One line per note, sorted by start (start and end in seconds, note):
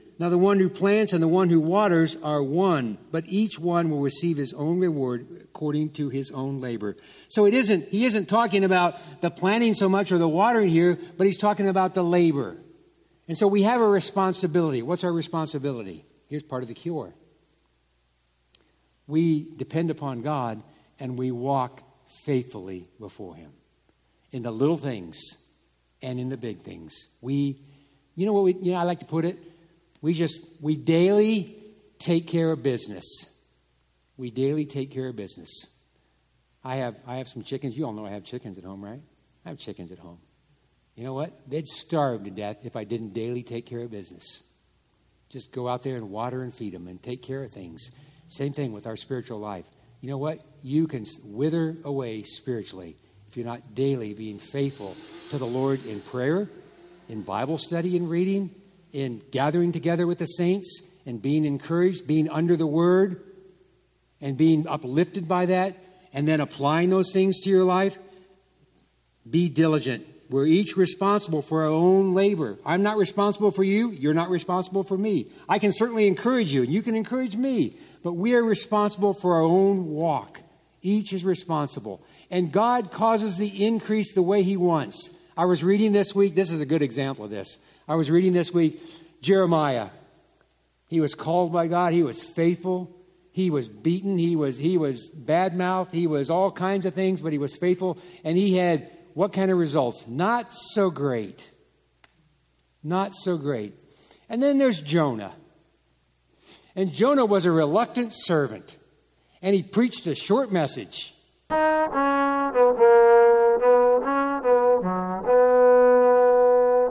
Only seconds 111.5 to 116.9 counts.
111.50 111.90 D#4
111.93 112.53 C#4
112.53 112.74 B3
112.77 113.59 A#3
113.59 114.01 B3
114.04 114.42 C#4
114.42 114.81 B3
114.81 115.23 F#3
115.26 116.91 B3